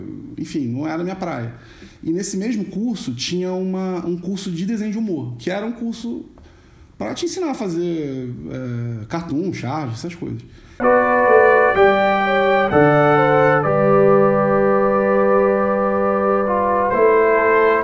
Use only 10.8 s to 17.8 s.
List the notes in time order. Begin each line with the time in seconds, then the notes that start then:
10.80 B3 F#4 B4 D5
11.26 A3
11.75 G3 G4 D5 G5
12.24 C#5
12.69 D3 A4 D5 F#5
13.17 C5
13.62 G3 G4 B4 D5
16.47 F4
16.89 A3 E4 C5
17.35 A4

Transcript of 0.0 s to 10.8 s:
enfim, não era a minha praia. E nesse mesmo curso tinha uma, um curso de desenho de humor, que era um curso para te ensinar a fazer é, cartoon, charge, essas coisas.